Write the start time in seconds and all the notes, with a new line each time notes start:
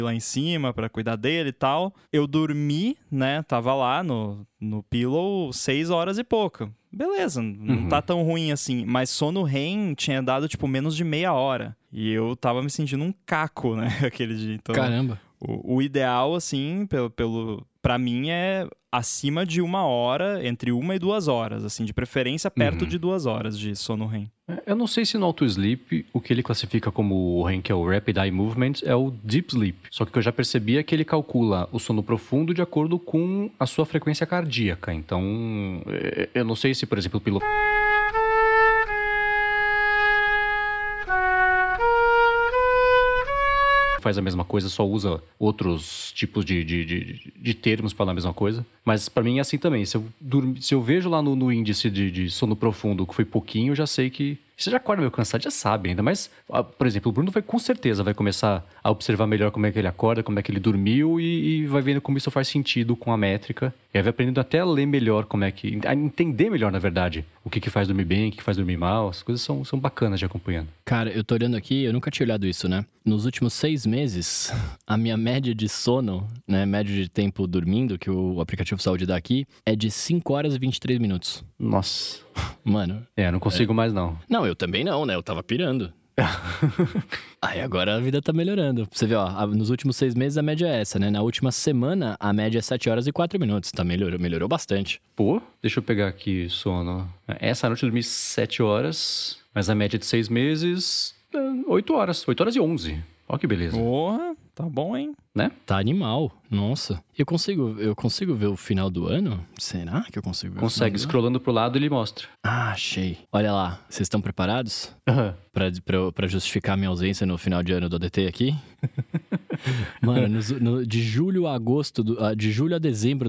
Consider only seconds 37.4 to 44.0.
37.40 G#4
38.13 A4
38.86 G#4
41.07 F#4
41.78 A#4
42.52 B4
43.25 C#5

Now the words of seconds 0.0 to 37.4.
lá em cima pra cuidar dele e tal, eu dormi, né? Tava lá no, no pillow seis horas e pouco. Beleza, não Uhum. tá tão ruim assim, mas sono REM tinha dado tipo menos de meia hora. E eu tava me sentindo um caco, né, aquele dia. Então, Caramba. O, o ideal, assim, pelo, pelo, pra mim é acima de uma hora, entre uma e duas horas, assim, de preferência perto Uhum. de duas horas de sono REM. Eu não sei se no Auto Sleep o que ele classifica como o REM, que é o Rapid Eye Movement, é o Deep Sleep. Só que o que eu já percebi é que ele calcula o sono profundo de acordo com a sua frequência cardíaca. Então, eh, eu não sei se, por exemplo, o Pillow